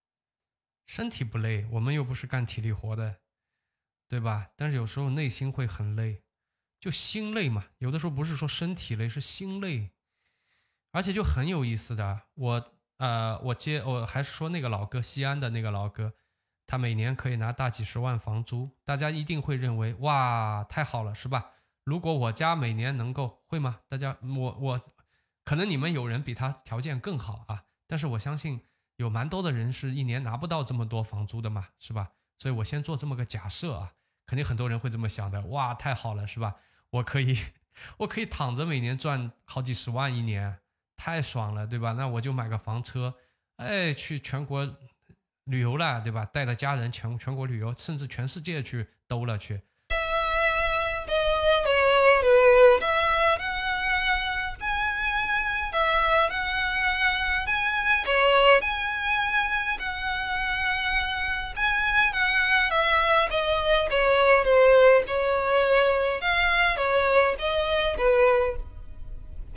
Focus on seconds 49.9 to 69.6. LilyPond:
\new Staff \with { instrumentName = "violin" } { \time 4/4 \tempo 4 = 103 e''2 dis''4 cis''4 | b'4 e''4 fis''2 | gis''2 e''4 fis''4~ | fis''4 gis''4 cis''4 gis''4~ |
gis''4 fis''2. | gis''4 fis''4 e''4 dis''4 | cis''4 c''4 cis''2 | f''4 cis''4 dis''4 b'4 | }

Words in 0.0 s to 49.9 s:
身体不累，我们又不是干体力活的，对吧？但是有时候内心会很累，就心累嘛。有的时候不是说身体累，是心累，而且就很有意思的，我。呃，我接我还是说那个老哥，西安的那个老哥，他每年可以拿大几十万房租，大家一定会认为哇，太好了，是吧？如果我家每年能够会吗？大家，我我可能你们有人比他条件更好啊，但是我相信有蛮多的人是一年拿不到这么多房租的嘛，是吧？所以我先做这么个假设啊，肯定很多人会这么想的，哇，太好了，是吧？我可以，我可以躺着每年赚好几十万一年。太爽了，对吧？那我就买个房车，哎，去全国旅游了，对吧？带着家人全全国旅游，甚至全世界去兜了去，